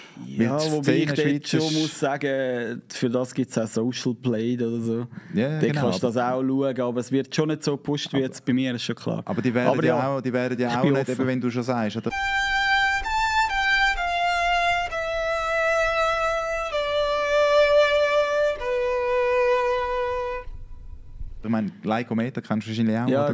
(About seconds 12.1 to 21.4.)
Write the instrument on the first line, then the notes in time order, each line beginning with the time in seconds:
violin
12.10 G5
13.04 A5
13.49 G5
13.96 F5
14.91 E5
16.71 D5
18.60 B4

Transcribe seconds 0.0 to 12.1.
Ja, Weil die wobei ich dort schon muss sagen, für das gibt es auch Social Play oder so. Ja, Dort genau, kannst du das auch schauen, aber es wird schon nicht so gepusht wie jetzt bei mir, ist schon klar. Aber die werden Aber ja, ja, auch, die werden ja auch nicht, offen. eben, wenn du schon sagst, oder?